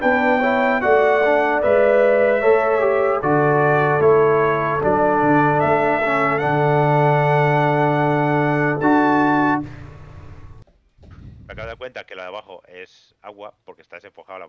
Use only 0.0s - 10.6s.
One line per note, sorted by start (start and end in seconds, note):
0.00 0.83 B3
0.00 0.40 D4
0.00 0.38 B4
0.00 0.81 G5
0.38 0.81 E4
0.38 0.78 C#5
0.81 1.63 A3
0.81 1.21 F#4
0.81 2.40 D5
0.81 1.61 F#5
1.25 1.62 D4
1.62 2.44 G#3
1.62 2.41 B4
1.62 3.22 E5
2.40 3.22 A3
2.40 2.80 A4
2.40 3.20 C#5
2.80 3.20 G4
3.20 3.99 D3
3.20 4.00 F#4
3.20 9.60 A4
3.20 4.01 D5
3.99 4.79 A3
3.99 4.80 E4
3.99 4.81 C#5
4.81 5.22 F#3
4.81 6.01 D4
4.81 5.60 D5
5.22 5.62 D3
5.60 6.43 A3
5.60 6.38 E5
6.04 6.39 C#4
6.38 8.80 D3
6.38 8.79 D4
6.38 8.78 F#5
8.79 9.60 D4
8.79 9.62 F#4
8.79 9.60 A5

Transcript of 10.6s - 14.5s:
me acabo de dar cuenta que lo de abajo es agua, porque está desenfocado la